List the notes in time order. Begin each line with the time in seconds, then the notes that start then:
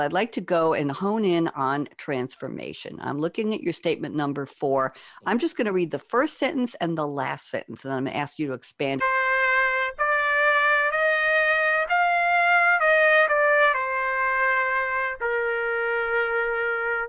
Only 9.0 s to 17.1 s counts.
9.00 C5
9.98 D5
10.91 D#5
11.89 F5
12.80 D#5
13.28 D5
13.74 C5
15.20 A#4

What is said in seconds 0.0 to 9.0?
I'd like to go and hone in on transformation. I'm looking at your statement number 4. I'm just going to read the first sentence sentence and the last sentence. And I'm going to ask you to expand